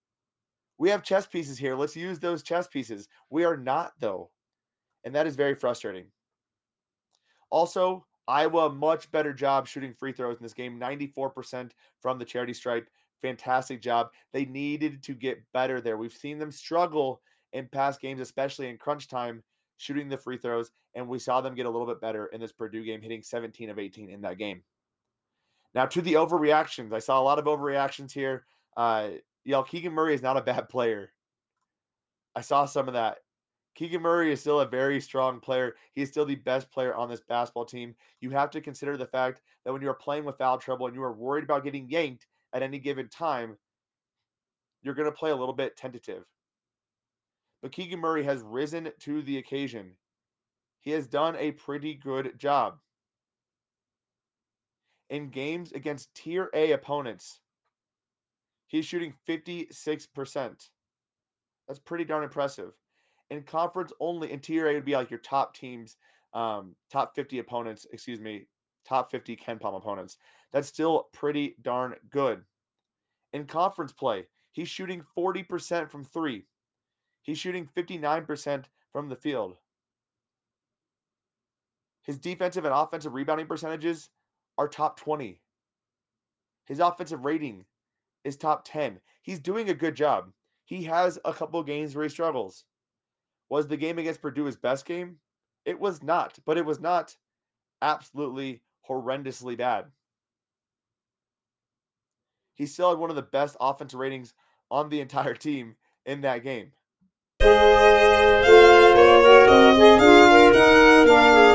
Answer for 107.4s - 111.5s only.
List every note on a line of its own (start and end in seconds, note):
107.40 108.45 G#3
107.40 108.45 G#4
107.40 109.21 C5
107.40 108.42 D#5
108.42 108.94 A3
108.42 109.23 F4
108.42 108.94 F5
108.94 109.46 A#3
108.94 109.47 C#5
109.21 109.75 F#4
109.21 109.73 A#4
109.47 109.98 C4
109.47 109.98 D#5
109.76 110.02 G#4
109.76 110.29 G#4
109.98 110.51 D4
109.98 110.54 F4
109.98 110.50 F5
110.30 111.32 A#4
110.53 111.04 D#4
110.53 111.05 D#4
110.53 111.05 F#5
111.04 111.55 A#3
111.04 111.55 D4
111.04 111.55 F5
111.32 111.55 G#4